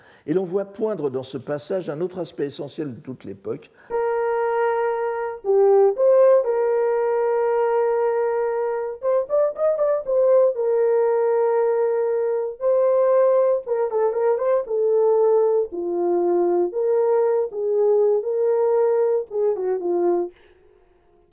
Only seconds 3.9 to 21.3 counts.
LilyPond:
\new Staff \with { instrumentName = "horn" } { \time 4/4 \tempo 4 = 117 ais'2. g'4 | c''4 ais'2.~ | ais'2 c''8 d''8 dis''8 d''8 | c''4 ais'2.~ |
ais'4 c''2 ais'8 a'8 | ais'8 c''8 a'2 f'4~ | f'4 ais'4. gis'4. | ais'2 gis'8 fis'8 f'4 | }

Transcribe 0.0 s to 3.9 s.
Et l'on voit poindre dans ce passage un autre aspect essentiel de toute l'époque,